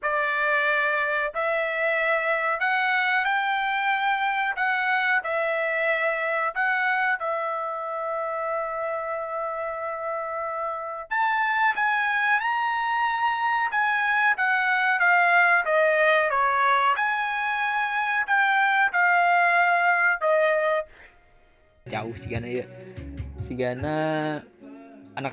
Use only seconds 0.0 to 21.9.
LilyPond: \new Staff \with { instrumentName = "trumpet" } { \time 4/4 \tempo 4 = 92 d''2 e''2 | fis''4 g''2 fis''4 | e''2 fis''4 e''4~ | e''1~ |
e''4 a''4 gis''4 ais''4~ | ais''4 gis''4 fis''4 f''4 | dis''4 cis''4 gis''2 | g''4 f''2 dis''4 | }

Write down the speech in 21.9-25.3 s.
jauh sih karena ya. Si Gana anak